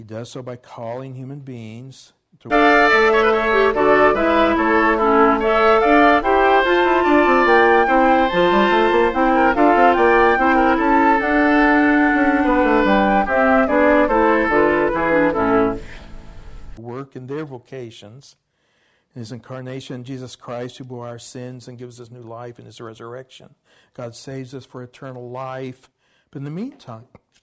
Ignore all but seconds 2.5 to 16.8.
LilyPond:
<<
  \new Staff \with { instrumentName = "flute" } { \time 4/4 \tempo 4 = 145 f''4 e''2 d''4 | e''4 cis''4 a'4 e''4 | f''4 g''4 a''2 | g''2 a''2 |
g''4 f''4 g''2 | a''4 fis''2.~ | fis''4 g''4 e''4 d''4 | c''4 b'2 a'4 | }
  \new Staff \with { instrumentName = "oboe" } { \time 4/4 d''4. cis''16 b'16 cis''4 a'4 | b'4 a'4 e'4 cis''4 | d''4 c''2 d''4~ | d''4 c''2.~ |
c''8 ais'8 a'4 d''4 c''8 ais'8 | a'1 | b'2 g'4 gis'4 | a'2 gis'4 e'4 | }
  \new Staff \with { instrumentName = "clarinet" } { \time 4/4 a'2~ a'8 g'8 fis'4 | e'2 cis'4 a'4~ | a'4 g'4 f'2~ | f'4 e'4 f'2 |
e'4 f'2 e'4~ | e'4 d'2.~ | d'2 c'4 d'4 | e'4 f'4 e'8 d'8 cis'4 | }
  \new Staff \with { instrumentName = "bassoon" } { \time 4/4 d'4 a2 d4 | gis4 a2. | d'4 e'4 f'8 e'8 d'8 c'8 | ais4 c'4 f8 g8 a8 ais8 |
c'4 d'8 c'8 ais4 c'4 | cis'4 d'2~ d'16 cis'8. | b8 a8 g4 c'4 b4 | a4 d4 e4 a,4 | }
>>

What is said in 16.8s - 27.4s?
work in their vocations. In his incarnation, Jesus Christ, who bore our sins and gives us new life in his resurrection. God saves us for eternal life. But in the meantime,